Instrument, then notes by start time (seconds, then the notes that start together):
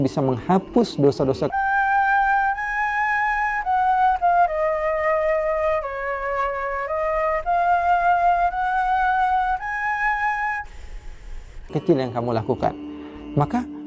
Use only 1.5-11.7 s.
flute
1.50 G5
2.54 G#5
3.63 F#5
4.20 F5
4.47 D#5
5.81 C#5
6.87 D#5
7.44 F5
8.50 F#5
9.59 G#5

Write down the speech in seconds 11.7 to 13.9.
kecil yang kamu lakukan. Maka